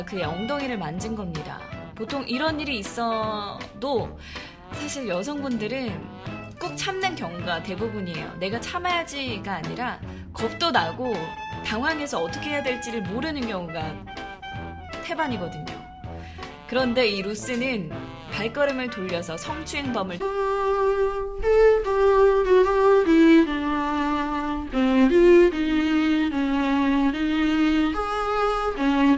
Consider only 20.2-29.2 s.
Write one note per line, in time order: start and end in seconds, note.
20.20 21.41 G4
21.42 21.83 A4
21.84 22.45 G4
22.45 22.64 F#4
22.64 23.05 G4
23.05 23.45 E4
23.45 24.68 D4
24.73 25.10 C4
25.10 25.51 F4
25.51 26.31 D#4
26.31 27.13 C#4
27.13 27.93 D#4
27.93 28.75 G#4
28.76 29.17 C#4